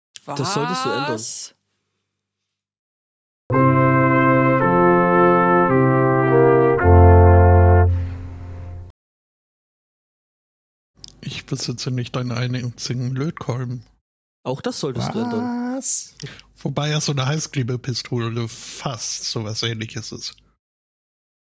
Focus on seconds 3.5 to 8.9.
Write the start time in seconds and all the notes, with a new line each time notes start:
3.50 C3 C4 E4 C5
4.60 F3 F4 A4
5.68 C3 E4 G4
6.28 A#3
6.77 F2 A3 C4 F4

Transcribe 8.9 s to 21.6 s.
Ich besitze nicht einen einzigen Lötkolben. Auch das solltest du ändern. Was? Wobei ja so eine Heißklebepistole fast sowas ähnliches ist.